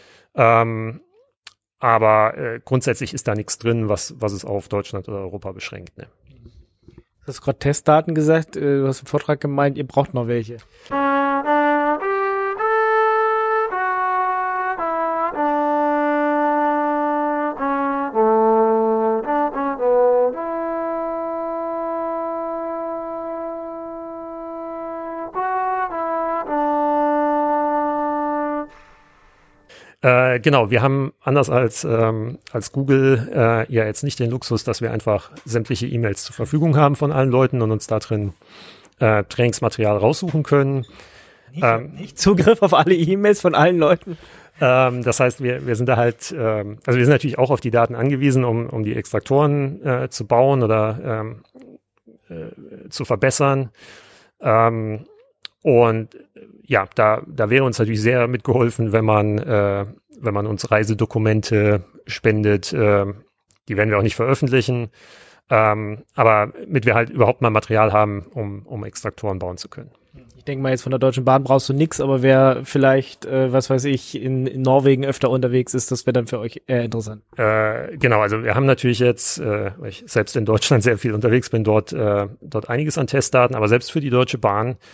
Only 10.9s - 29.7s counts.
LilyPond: \new Staff \with { instrumentName = "trombone" } { \time 4/4 \tempo 4 = 108 cis'4 d'4 g'4 a'4~ | a'4 fis'2 e'4 | d'1 | cis'4 a2 d'8 cis'8 |
b4 e'2.~ | e'1~ | e'2 fis'4 e'4 | d'1 | }